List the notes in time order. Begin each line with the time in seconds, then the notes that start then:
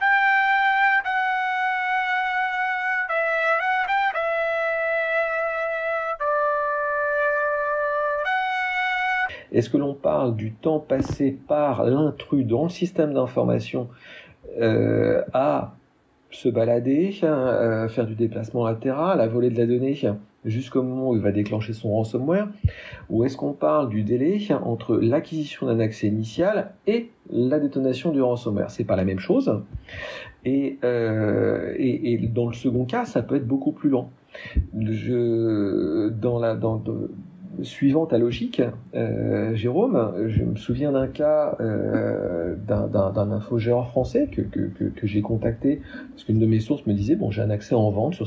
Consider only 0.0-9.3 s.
0.00 G5
1.04 F#5
3.08 E5
3.60 F#5
3.87 G5
4.14 E5
6.19 D5
8.24 F#5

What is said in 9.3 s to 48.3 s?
Est-ce que l'on parle du temps passé par l'intrus dans le système d'information euh, à se balader, euh, faire du déplacement latéral, à voler de la donnée jusqu'au moment où il va déclencher son ransomware Ou est-ce qu'on parle du délai entre l'acquisition d'un accès initial et la détonation du ransomware? C'est pas la même chose. Et, euh, et, dans le second cas, ça peut être beaucoup plus lent. Je, dans la, dans, suivant ta logique, euh, Jérôme, je me souviens d'un cas euh, d'un infogéreur français que, que, que, j'ai contacté parce qu'une de mes sources me disait bon j'ai un accès en vente sur